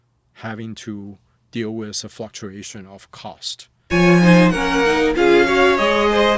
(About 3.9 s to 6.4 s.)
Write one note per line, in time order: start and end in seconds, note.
3.90 4.52 F3
3.90 4.22 F4
3.90 4.20 C#5
3.90 4.49 G#5
4.22 4.53 D#4
4.22 4.51 C5
4.49 5.15 A#3
4.49 4.85 C#4
4.49 5.14 A#4
4.49 5.12 F#5
4.86 5.15 D#4
5.15 5.79 C#4
5.15 5.46 F4
5.15 5.45 G#4
5.15 5.77 F5
5.45 5.77 F#4
5.45 6.08 C#5
5.77 6.37 G#3
5.77 6.37 G#4
5.77 6.37 D#5
6.11 6.37 C5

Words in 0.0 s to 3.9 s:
having to deal with a fluctuation of cost?